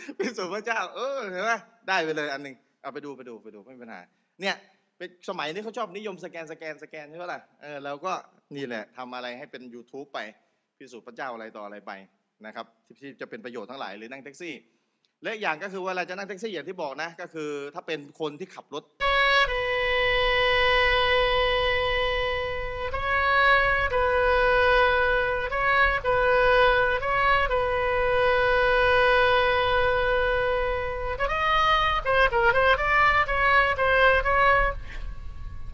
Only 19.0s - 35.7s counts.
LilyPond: \new Staff \with { instrumentName = "oboe" } { \time 4/4 \tempo 4 = 122 cis''4 b'2.~ | b'1 | cis''2 b'2~ | b'4~ b'16 cis''4 b'4.~ b'16~ |
b'16 cis''4 b'2~ b'8.~ | b'1~ | b'8. cis''16 dis''4. c''8 ais'8 c''8 | d''4 cis''4 c''4 cis''4 | }